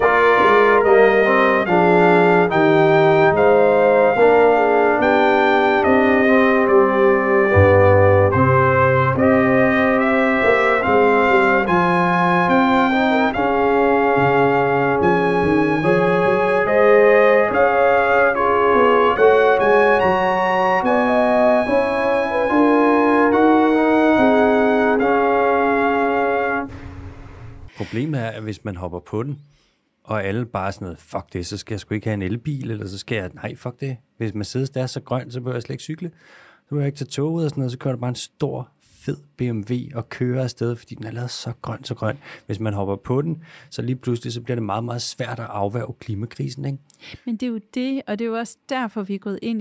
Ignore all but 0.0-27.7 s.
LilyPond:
<<
  \new Staff \with { instrumentName = "trumpet" } { \time 4/4 \tempo 4 = 72 d''4 dis''4 f''4 g''4 | f''2 g''4 dis''4 | d''2 c''4 dis''4 | e''4 f''4 gis''4 g''4 |
f''2 gis''2 | dis''4 f''4 cis''4 fis''8 gis''8 | ais''4 gis''2. | fis''2 f''2 | }
  \new Staff \with { instrumentName = "horn" } { \time 4/4 ais'2 gis'4 g'4 | c''4 ais'8 gis'8 g'2~ | g'2. c''4~ | c''2.~ c''8. ais'16 |
gis'2. cis''4 | c''4 cis''4 gis'4 cis''4~ | cis''4 d''16 dis''8. cis''8. b'16 ais'4~ | ais'4 gis'2. | }
  \new Staff \with { instrumentName = "trombone" } { \time 4/4 f'4 ais8 c'8 d'4 dis'4~ | dis'4 d'2~ d'8 c'8~ | c'4 b4 c'4 g'4~ | g'4 c'4 f'4. dis'8 |
cis'2. gis'4~ | gis'2 f'4 fis'4~ | fis'2 e'4 f'4 | fis'8 dis'4. cis'2 | }
  \new Staff \with { instrumentName = "tuba" } { \time 4/4 ais8 gis8 g4 f4 dis4 | gis4 ais4 b4 c'4 | g4 g,4 c4 c'4~ | c'8 ais8 gis8 g8 f4 c'4 |
cis'4 cis4 f8 dis8 f8 fis8 | gis4 cis'4. b8 a8 gis8 | fis4 b4 cis'4 d'4 | dis'4 c'4 cis'2 | }
>>